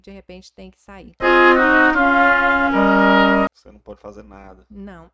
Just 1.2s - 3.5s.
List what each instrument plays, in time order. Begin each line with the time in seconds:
1.20 bassoon C4, clarinet F4, oboe G#4, flute D#5
1.55 clarinet D#4, oboe F#4
1.92 bassoon C#4, clarinet C#4, oboe F4, flute F5
2.72 bassoon G3, oboe A#4, flute D#5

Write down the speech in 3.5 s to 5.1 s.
Você não pode fazer nada. Não.